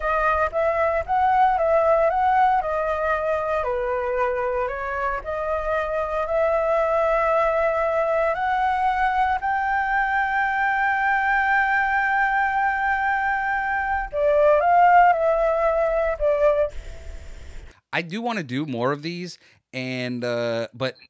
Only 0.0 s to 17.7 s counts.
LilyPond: \new Staff \with { instrumentName = "flute" } { \time 4/4 \tempo 4 = 115 dis''4 e''4 fis''4 e''4 | fis''4 dis''2 b'4~ | b'4 cis''4 dis''2 | e''1 |
fis''2 g''2~ | g''1~ | g''2. d''4 | f''4 e''2 d''4 | }